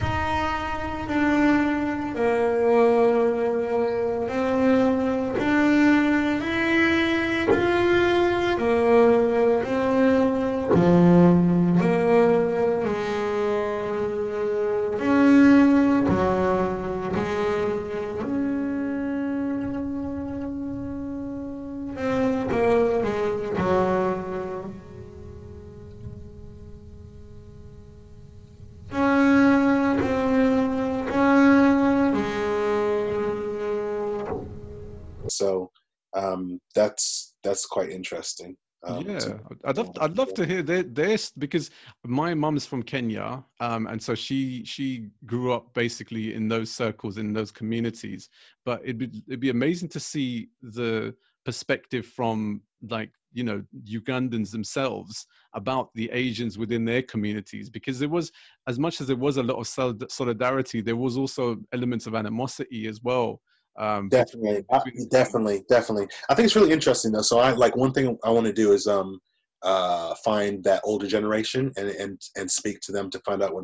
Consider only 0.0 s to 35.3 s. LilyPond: \new Staff \with { instrumentName = "double bass" } { \time 4/4 \tempo 4 = 56 dis'4 d'4 ais2 | c'4 d'4 e'4 f'4 | ais4 c'4 f4 ais4 | gis2 cis'4 fis4 |
gis4 cis'2.~ | cis'8 c'8 ais8 gis8 fis4 gis4~ | gis2. cis'4 | c'4 cis'4 gis2 | }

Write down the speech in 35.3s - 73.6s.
So um, that's that's quite interesting. Um, yeah, I'd love I'd love to hear this because my mum's from Kenya, um, and so she she grew up basically in those circles in those communities. But it'd be it'd be amazing to see the perspective from like you know ugandans themselves about the asians within their communities because there was as much as there was a lot of solidarity there was also elements of animosity as well um, definitely. Between, definitely definitely. I think it's really interesting though. So i like one thing i want to do is um uh find that older generation and and and speak to them to find out what